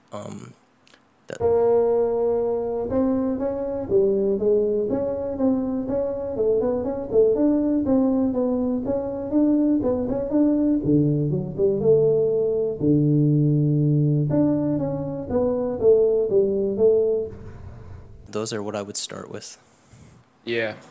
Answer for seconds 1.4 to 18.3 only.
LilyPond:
\new Staff \with { instrumentName = "tuba" } { \time 4/4 \tempo 4 = 121 ais2. c'4 | cis'4 g4 gis4 cis'4 | c'4 cis'4 a8 b8 cis'8 a8 | d'4 c'4 b4 cis'4 |
d'4 b8 cis'8 d'4 d4 | fis8 g8 a2 d4~ | d2 d'4 cis'4 | b4 a4 g4 a4 | }